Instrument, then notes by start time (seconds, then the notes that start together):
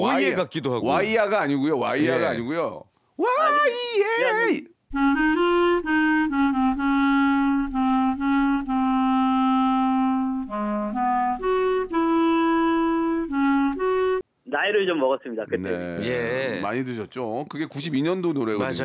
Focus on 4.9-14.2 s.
clarinet
4.93 C#4
5.14 D#4
5.35 F4
5.83 D#4
6.29 C#4
6.52 C4
6.75 C#4
7.71 C4
8.16 C#4
8.66 C4
10.47 G#3
10.92 B3
11.39 F#4
11.90 E4
13.28 C#4
13.75 F#4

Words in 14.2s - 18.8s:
나이를 좀 먹었습니다. 그때. 네. 예. 많이 드셨죠. 그게 92년도 노래거든요.